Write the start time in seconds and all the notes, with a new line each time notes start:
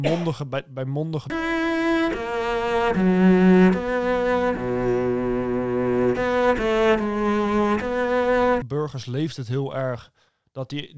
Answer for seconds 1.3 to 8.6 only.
1.30 E4
2.13 A#3
2.95 F#3
3.73 B3
4.56 B2
6.15 B3
6.58 A3
6.98 G#3
7.80 B3